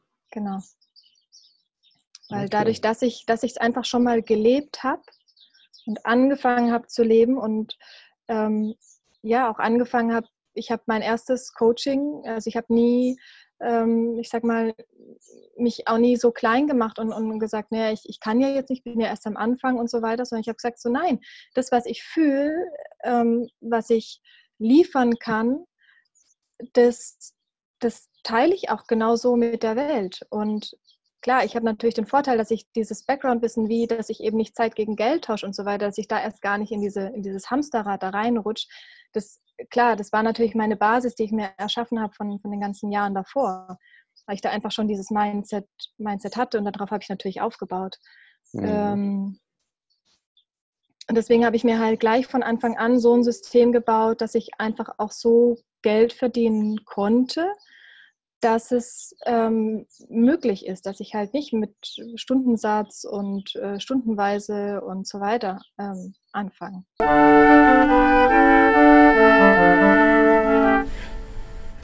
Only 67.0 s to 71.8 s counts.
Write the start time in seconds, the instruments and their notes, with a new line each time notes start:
67.00 bassoon D3, clarinet D4, oboe A4, flute F#5
67.47 bassoon D4
67.65 bassoon C4
67.86 bassoon B3, oboe B4, flute G5
68.28 bassoon C#4, clarinet E4, oboe A4
68.70 clarinet D4, bassoon D4, flute F#5
69.12 bassoon A3, clarinet C#4, flute E5
69.38 bassoon G3
69.55 bassoon F3, clarinet D4, flute F5
69.75 bassoon G3, flute E5
69.96 bassoon A3
70.41 clarinet C#4
70.62 oboe G4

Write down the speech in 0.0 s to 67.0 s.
Genau. Weil okay. dadurch, dass ich dass es einfach schon mal gelebt habe und angefangen habe zu leben und ähm, ja auch angefangen habe, ich habe mein erstes Coaching, also ich habe nie ähm, ich sag mal, mich auch nie so klein gemacht und, und gesagt, naja, ich, ich kann ja jetzt nicht, bin ja erst am Anfang und so weiter, sondern ich habe gesagt, so nein, das, was ich fühle, ähm, was ich liefern kann, das, das teile ich auch genauso mit der Welt. Und klar, ich habe natürlich den Vorteil, dass ich dieses Background-Wissen, wie, dass ich eben nicht Zeit gegen Geld tausche und so weiter, dass ich da erst gar nicht in, diese, in dieses Hamsterrad da reinrutsche. Das, klar, das war natürlich meine Basis, die ich mir erschaffen habe von, von den ganzen Jahren davor, weil ich da einfach schon dieses Mindset, Mindset hatte und darauf habe ich natürlich aufgebaut. Mhm. Ähm, und deswegen habe ich mir halt gleich von Anfang an so ein System gebaut, dass ich einfach auch so Geld verdienen konnte, dass es ähm, möglich ist, dass ich halt nicht mit Stundensatz und äh, stundenweise und so weiter ähm, anfange.